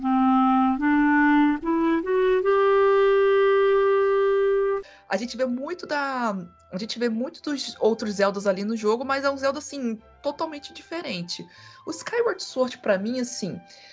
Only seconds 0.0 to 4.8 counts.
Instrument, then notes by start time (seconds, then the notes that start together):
clarinet
0.00 C4
0.77 D4
1.62 E4
2.03 F#4
2.42 G4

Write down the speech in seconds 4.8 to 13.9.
A gente vê muito da. A gente vê muito dos outros Zeldas ali no jogo, mas é um Zelda, assim, totalmente diferente. O Skyward Sword, para mim, assim.